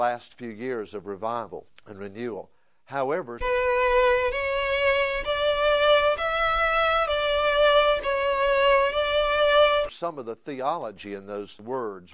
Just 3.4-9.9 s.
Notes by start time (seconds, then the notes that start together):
3.40 B4
4.31 C#5
5.24 D5
6.17 E5
7.07 D5
8.03 C#5
8.92 D5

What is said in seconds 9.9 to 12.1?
some of the theology in those words